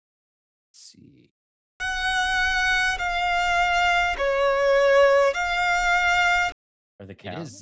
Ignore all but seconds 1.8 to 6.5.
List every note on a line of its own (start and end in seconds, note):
1.80 2.98 F#5
2.98 4.15 F5
4.17 5.33 C#5
5.33 6.51 F5